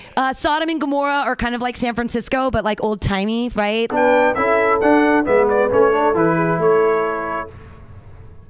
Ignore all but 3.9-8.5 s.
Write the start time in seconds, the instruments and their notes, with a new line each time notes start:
3.90 tuba B3, trombone D4, horn B4, trumpet G5
4.34 tuba C#4, trombone E4, horn A4, trumpet E5
4.80 tuba D4, trombone D4, trumpet F#5
5.24 tuba G#3, trombone B3, horn B4, trumpet E5
5.49 trumpet D5
5.69 tuba A3, trombone C#4, trumpet C#5
5.92 trombone D4, horn A4
6.14 tuba E3, trombone E4, trumpet B4
6.35 horn G#4
6.58 tuba A3, horn A4, trumpet C#5